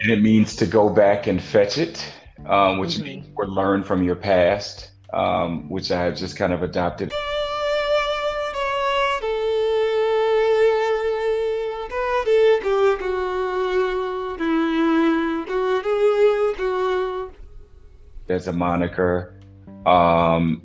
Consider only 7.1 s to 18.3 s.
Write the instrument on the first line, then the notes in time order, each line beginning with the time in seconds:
violin
7.10 D5
8.53 C#5
9.21 A4
11.90 B4
12.25 A4
12.63 G4
13.00 F#4
14.38 E4
15.48 F#4
15.83 G#4
16.58 F#4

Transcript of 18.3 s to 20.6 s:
as a moniker. Um,